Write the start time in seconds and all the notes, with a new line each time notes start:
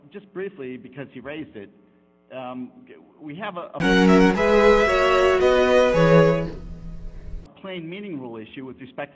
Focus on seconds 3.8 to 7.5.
3.80 F#3 C#4 A#4 F#5
4.07 E5
4.19 F#5
4.34 G#3 G#4 B4 E5
4.85 A#3 F#4 C#5
5.40 B3 B4 D#5
5.92 E3 G#4 C#5